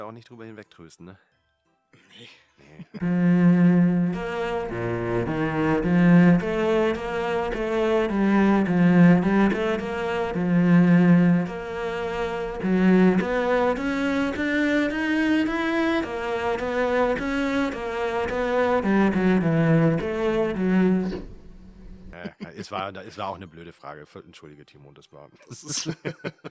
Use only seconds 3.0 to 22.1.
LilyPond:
\new Staff \with { instrumentName = "cello" } { \time 4/4 \tempo 4 = 106 f2 ais4 ais,4 | dis4 f4 a4 ais4 | a4 g4 f4 g8 a8 | ais4 f2 ais4~ |
ais4 fis4 b4 cis'4 | d'4 dis'4 e'4 ais4 | b4 cis'4 ais4 b4 | g8 fis8 e4 a4 fis4 | }